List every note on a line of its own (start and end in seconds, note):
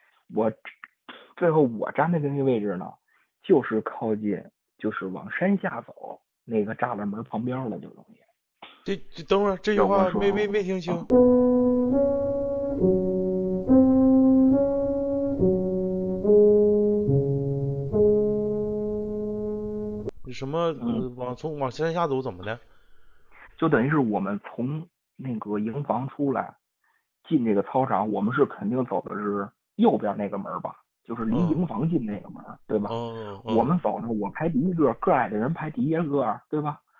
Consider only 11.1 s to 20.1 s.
11.10 11.91 B3
11.91 12.76 C#4
12.80 13.66 F#3
13.68 14.51 C4
14.51 15.37 C#4
15.39 16.23 F#3
16.23 17.07 G#3
17.07 17.92 C#3
17.92 20.06 G#3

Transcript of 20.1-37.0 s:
嗯，什么往从往山下走怎么的？就等于是我们从那个营房出来，进这个操场，我们是肯定走的是右边那个门吧，就是离嗯营房近那个门，对吧？哦，我们走呢，我排第一个，个矮的人排第一个，对吧？